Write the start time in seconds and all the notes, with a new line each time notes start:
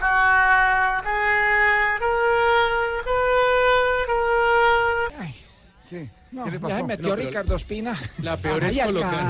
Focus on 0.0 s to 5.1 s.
0.00 F#4
1.04 G#4
2.00 A#4
3.06 B4
4.07 A#4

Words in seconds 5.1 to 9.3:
Ay, ¿Qué? No, ¿Qué le ya se metió No, Ricardo Espina. La peor es colocar.